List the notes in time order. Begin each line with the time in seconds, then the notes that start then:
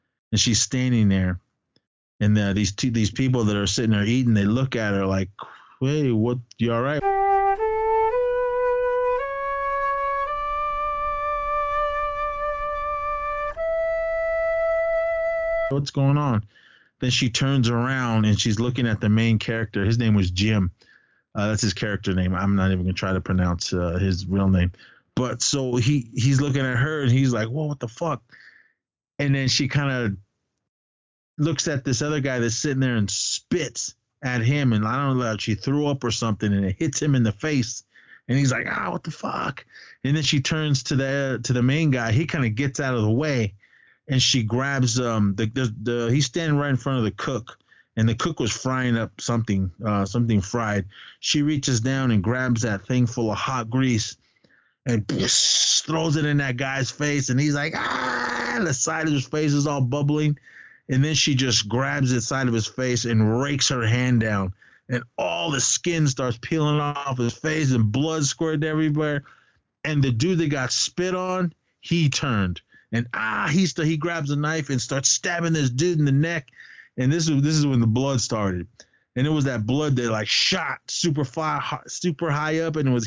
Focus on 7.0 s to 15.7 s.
7.01 G4
7.58 A4
8.10 B4
9.18 C#5
10.25 D5
13.56 E5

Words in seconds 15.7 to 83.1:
What's going on?" Then she turns around and she's looking at the main character. His name was Jim. Uh, that's his character name. I'm not even gonna try to pronounce uh, his real name. But so he he's looking at her and he's like, "Whoa, what the fuck?" And then she kind of looks at this other guy that's sitting there and spits at him, and I don't know, if she threw up or something, and it hits him in the face and he's like, ah, what the fuck? And then she turns to the to the main guy. He kind of gets out of the way, and she grabs um the, the the he's standing right in front of the cook, and the cook was frying up something uh something fried. She reaches down and grabs that thing full of hot grease, and throws it in that guy's face, and he's like, ah, and the side of his face is all bubbling. And then she just grabs the side of his face and rakes her hand down and all the skin starts peeling off his face and blood squirted everywhere. And the dude that got spit on, he turned and ah, he st- he grabs a knife and starts stabbing this dude in the neck. And this is this is when the blood started, and it was that blood that like shot super far, super high up, and was